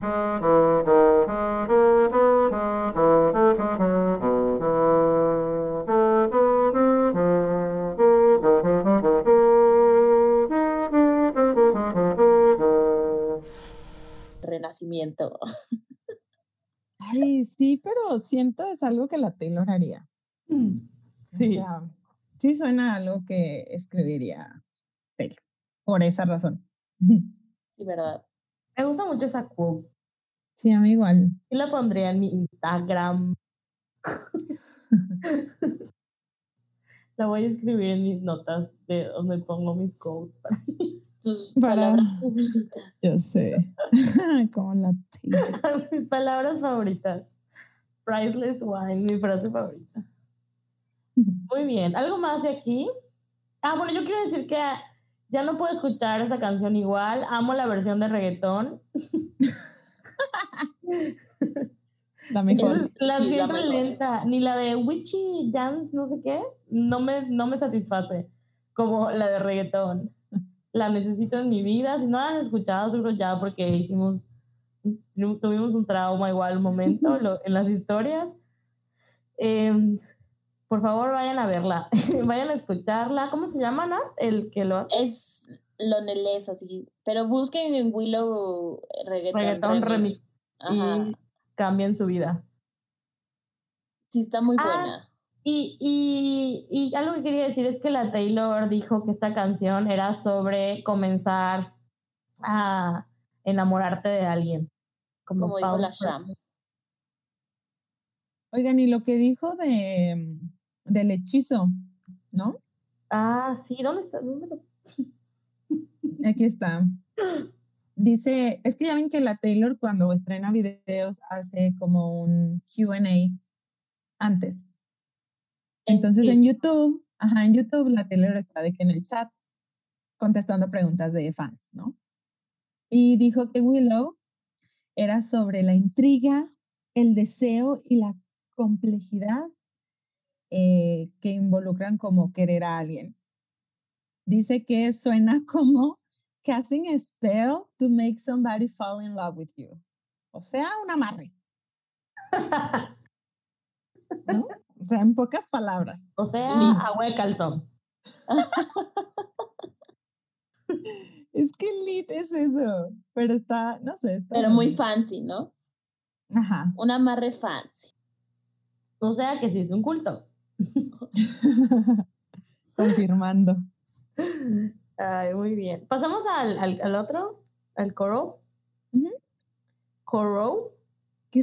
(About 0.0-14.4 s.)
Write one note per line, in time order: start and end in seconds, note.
0.02 0.40 G#3
0.40 0.82 E3
0.85 1.26 D#3
1.26 1.67 G#3
1.67 2.09 A#3
2.11 2.50 B3
2.50 2.92 G#3
2.94 3.32 E3
3.32 3.53 A3
3.58 3.78 G#3
3.78 4.18 F#3
4.18 4.59 B2
4.59 5.85 E3
5.86 6.28 A3
6.30 6.72 B3
6.72 7.13 C4
7.13 7.96 F3
7.96 8.38 A#3
8.41 8.62 D#3
8.62 8.83 F3
8.83 9.01 G3
9.01 9.22 D#3
9.24 10.48 A#3
10.48 10.90 D#4
10.90 11.32 D4
11.35 11.54 C4
11.54 11.73 A#3
11.73 11.93 G#3
11.93 12.14 F3
12.16 12.57 A#3
12.57 13.41 D#3